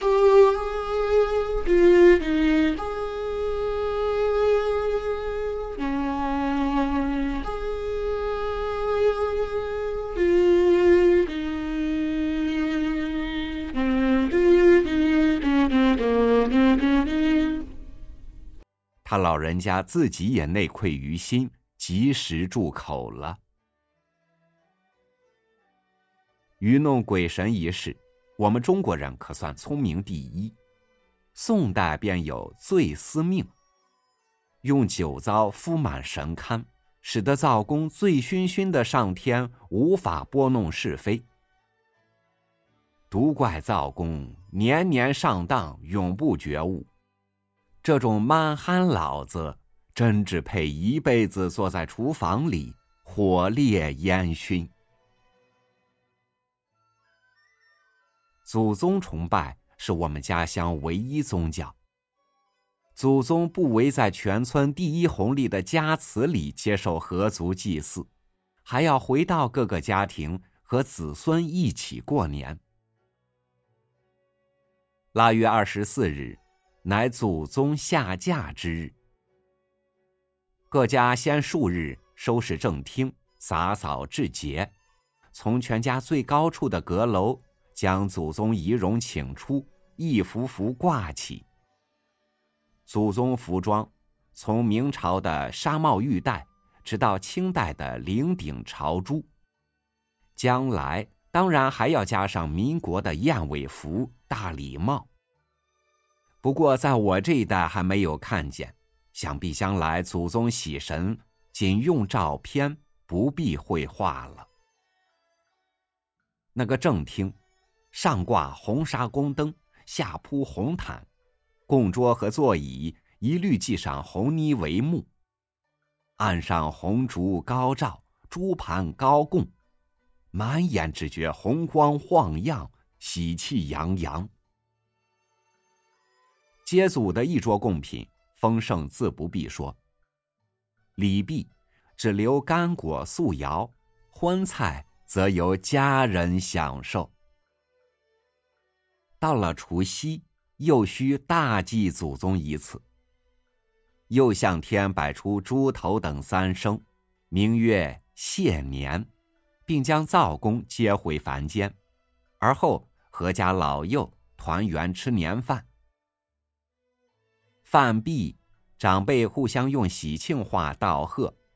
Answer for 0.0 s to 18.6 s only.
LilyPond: \new Staff \with { instrumentName = "viola" } { \time 4/4 \tempo 4 = 109 g'4 gis'2 f'4 | dis'4 gis'2.~ | gis'2~ gis'8 cis'4.~ | cis'4. gis'2~ gis'8~ |
gis'2~ gis'8 f'4.~ | f'8 dis'2.~ dis'8~ | dis'4 c'4 f'4 dis'4 | cis'8 c'8 ais4 c'8 cis'8 dis'4 | }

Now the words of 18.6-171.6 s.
他老人家自己也内愧于心，及时住口了。愚弄鬼神一事，我们中国人可算聪明第一。宋代便有醉司命，用酒糟敷满神龛，使得灶公醉醺醺的上天，无法拨弄是非。独怪灶公年年上当，永不觉悟。这种蛮憨老子，真只配一辈子坐在厨房里，火烈烟熏。祖宗崇拜是我们家乡唯一宗教。祖宗不唯在全村第一红利的家祠里接受合族祭祀，还要回到各个家庭和子孙一起过年。腊月二十四日，乃祖宗下嫁之日。各家先数日收拾正厅，洒扫至洁，从全家最高处的阁楼将祖宗仪容请出，一幅幅挂起。祖宗服装，从明朝的纱帽玉带，直到清代的领顶朝珠，将来当然还要加上民国的燕尾服。大礼帽。不过在我这一代还没有看见，想必将来祖宗喜神仅用照片，不必绘画了。那个正厅，上挂红纱宫灯，下铺红毯，供桌和座椅一律系上红泥帷幕，案上红烛高照，珠盘高供，满眼只觉红光晃漾，喜气洋洋。接祖的一桌贡品丰盛自不必说。礼毕，只留干果素肴，荤菜。则由家人享受。到了除夕，又需大祭祖宗一次。又向天摆出猪头等三牲，名曰谢年，并将灶公接回凡间，而后阖家老幼团圆吃年饭。饭毕，长辈互相用喜庆话道贺，